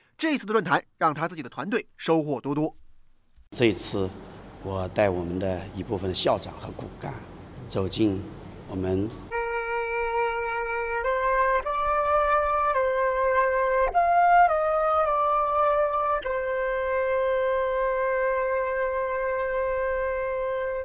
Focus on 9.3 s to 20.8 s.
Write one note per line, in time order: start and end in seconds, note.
9.30 11.03 A#4
11.03 11.61 C5
11.64 12.74 D5
12.74 13.89 C5
13.93 14.48 F5
14.48 15.05 D#5
15.05 16.21 D5
16.23 20.85 C5